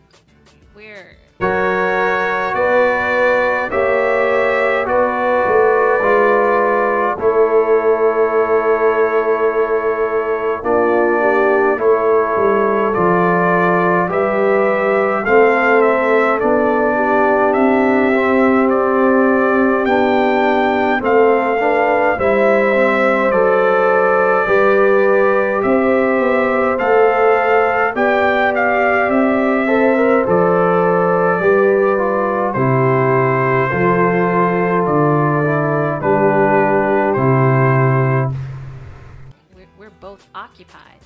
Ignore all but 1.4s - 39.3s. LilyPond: <<
  \new Staff \with { instrumentName = "trumpet" } { \time 4/4 \tempo 4 = 52 cis''4 d''4 e''4 d''4~ | d''4 cis''2. | d''4 cis''4 d''4 e''4 | f''8 e''8 d''4 e''4 d''4 |
g''4 f''4 e''4 d''4~ | d''4 e''4 f''4 g''8 f''8 | e''4 d''2 c''4~ | c''4 d''4 b'4 c''4 | }
  \new Staff \with { instrumentName = "horn" } { \time 4/4 ais'4 b'4 cis''4 b'4~ | b'4 a'2. | f'8 g'8 a'2 b'4 | a'4. g'2~ g'8~ |
g'4 a'8 b'8 c''2 | b'4 c''2 d''4~ | d''8 c''4. b'4 g'4 | a'2 g'2 | }
  \new Staff \with { instrumentName = "trombone" } { \time 4/4 fis'2 g'4 fis'4 | f'4 e'2. | d'4 e'4 f'4 g'4 | c'4 d'4. c'4. |
d'4 c'8 d'8 e'8 c'8 a'4 | g'2 a'4 g'4~ | g'8 a'16 ais'16 a'4 g'8 f'8 e'4 | f'4. e'8 d'4 e'4 | }
  \new Staff \with { instrumentName = "tuba" } { \time 4/4 fis4 b4 ais4 b8 a8 | gis4 a2. | ais4 a8 g8 f4 g4 | a4 b4 c'2 |
b4 a4 g4 fis4 | g4 c'8 b8 a4 b4 | c'4 f4 g4 c4 | f4 d4 g4 c4 | }
>>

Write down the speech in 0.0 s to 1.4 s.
we're